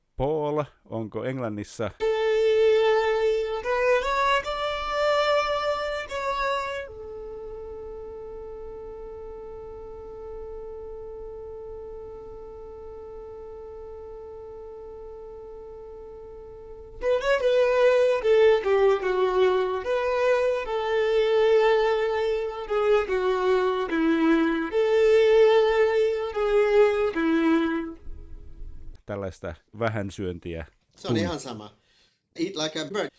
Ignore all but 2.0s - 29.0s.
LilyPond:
\new Staff \with { instrumentName = "violin" } { \time 4/4 \tempo 4 = 74 a'2 b'8 cis''8 d''4~ | d''4 cis''4 a'2~ | a'1~ | a'1~ |
a'2~ a'8 b'16 cis''16 b'4 | a'8 g'8 fis'4 b'4 a'4~ | a'4. gis'8 fis'4 e'4 | a'2 gis'4 e'4 | }